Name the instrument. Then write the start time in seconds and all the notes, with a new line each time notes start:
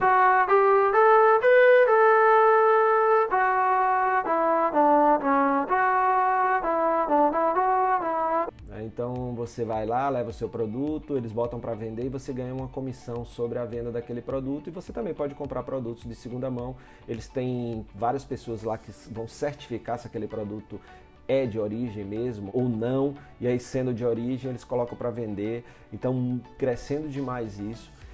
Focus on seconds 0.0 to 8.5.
trombone
0.01 F#4
0.48 G4
0.93 A4
1.42 B4
1.87 A4
3.30 F#4
4.25 E4
4.72 D4
5.20 C#4
5.68 F#4
6.62 E4
7.08 D4
7.32 E4
7.54 F#4
8.01 E4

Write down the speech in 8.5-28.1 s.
Né? Então você vai lá, leva o seu produto, eles botam para vender e você ganha uma comissão sobre a venda daquele produto. E você também pode comprar produtos de segunda mão. Eles têm várias pessoas lá que vão certificar se aquele produto é de origem mesmo ou não. E aí, sendo de origem, eles colocam para vender. Então, crescendo demais isso.